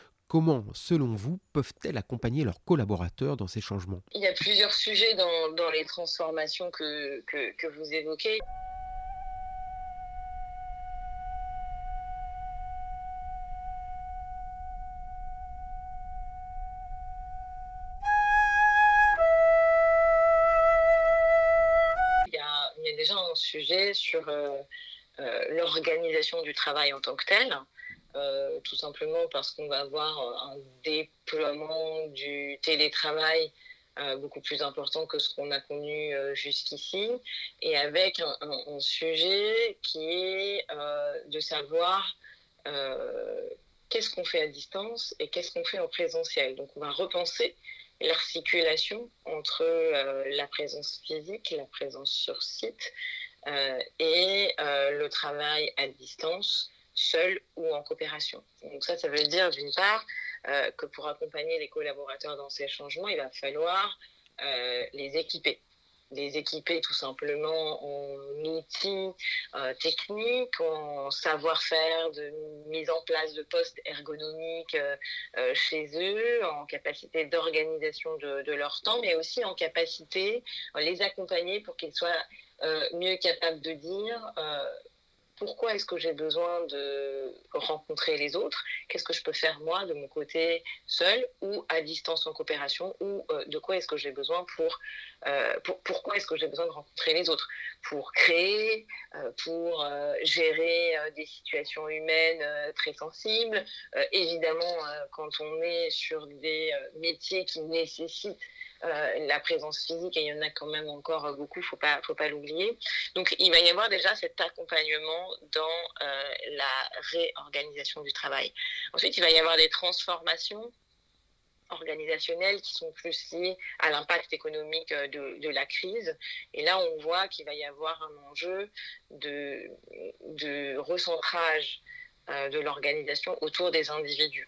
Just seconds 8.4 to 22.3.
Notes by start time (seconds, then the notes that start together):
8.40 F#5
18.02 G#5
19.17 E5
21.95 F#5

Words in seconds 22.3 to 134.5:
Il y, a, déjà un sujet sur euh, euh, l'organisation du travail en tant que tel. Euh, tout simplement parce qu'on va avoir un déploiement du télétravail beaucoup plus important que ce qu'on a connu jusqu'ici, et avec un, sujet qui est de savoir qu'est-ce qu'on fait à distance et qu'est-ce qu'on fait en présentiel. Donc on va repenser l'articulation entre euh, la présence physique, la présence sur site euh, et euh, le travail à distance, seul ou en coopération. Donc ça, ça veut dire d'une part que pour accompagner les collaborateurs dans ces changements, il va falloir les équiper. Les équiper tout simplement en outils euh, techniques, en savoir-faire de mise en place de postes ergonomiques euh, euh, chez eux, en capacité d'organisation de, de, leur temps, mais aussi en capacité les accompagner pour qu'ils soient mieux capables de dire pourquoi est-ce que j'ai besoin de rencontrer les autres? Qu'est-ce que je peux faire moi de mon côté seul ou à distance en coopération? Ou euh, de quoi est-ce que j'ai besoin pour, euh, pour pourquoi est-ce que j'ai besoin de rencontrer les autres? Pour créer, euh, pour gérer des situations humaines très sensibles. évidemment, quand on est sur des métiers qui nécessitent euh, la présence physique, et il y en a quand même encore beaucoup, faut pas, faut pas l'oublier. Donc, il va y avoir déjà cet accompagnement dans euh, la réorganisation du travail. Ensuite, il va y avoir des transformations organisationnelles qui sont plus liées à l'impact économique euh, de, la crise. Et là, on voit qu'il va y avoir un enjeu de, de recentrage de l'organisation autour des individus.